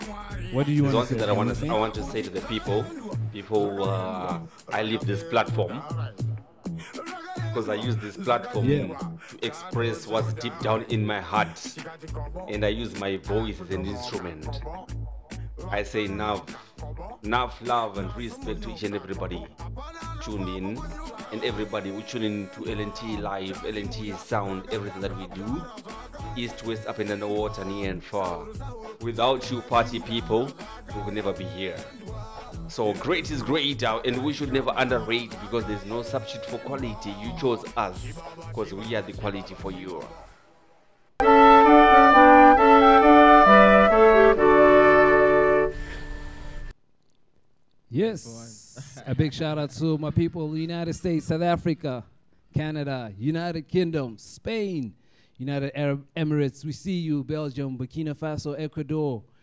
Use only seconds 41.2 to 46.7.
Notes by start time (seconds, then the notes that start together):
41.20 C#4 A4 E5 A5
41.64 D4 D5 F#5
41.91 C#4
42.12 B3 D4 G5
42.56 C#4 A4 E5 A5
42.80 G5
43.01 D4 D5 F#5
43.44 G3 B4 E5
43.89 A3 A4 C#5
44.13 G4
44.35 D3 F#4 A4 D5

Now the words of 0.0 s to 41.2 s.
What do you There's want to say? There's one thing that I want to I want to say to the people before uh, I leave this platform because I use this platform Yeah. to express what's deep down in my heart, and I use my voice as an instrument. I say enough, enough love and respect to each and everybody tuned in, and everybody who tune in to LNT Live, LNT Sound, everything that we do, east, west, up and down the water, near and far. Without you, party people, we will never be here. So great is great, and we should never underrate because there's no substitute for quality. You chose us because we are the quality for you.